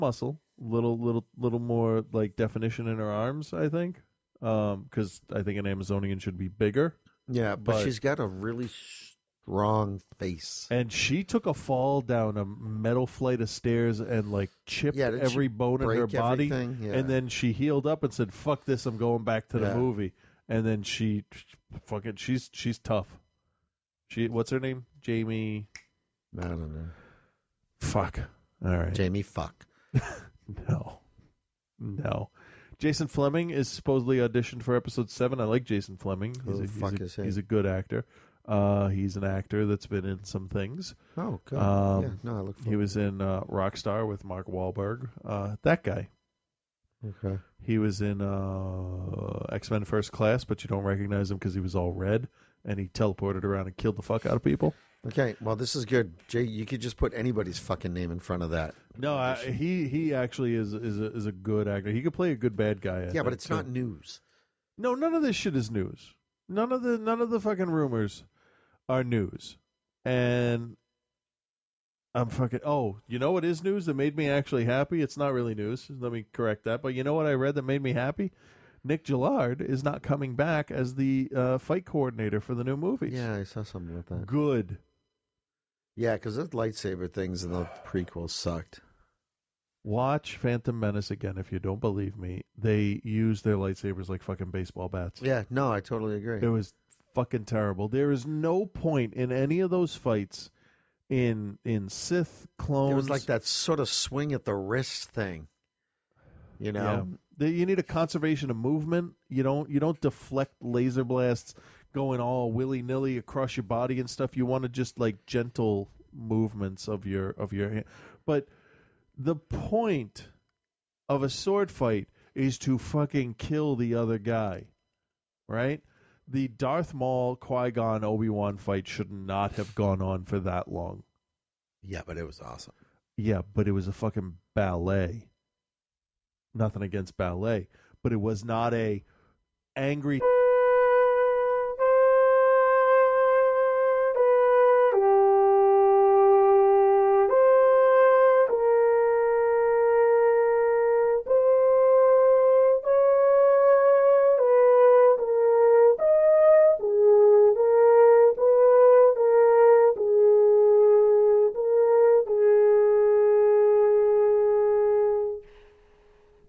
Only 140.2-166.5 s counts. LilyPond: \new Staff \with { instrumentName = "horn" } { \time 4/4 \tempo 4 = 76 b'2 c''2~ | c''4 b'4 g'2~ | g'4 c''4. ais'4.~ | ais'2 c''2 |
cis''2 b'4 ais'4 | dis''4 gis'4 ais'4 b'4 | ais'4 gis'2 ais'4 | gis'1 | }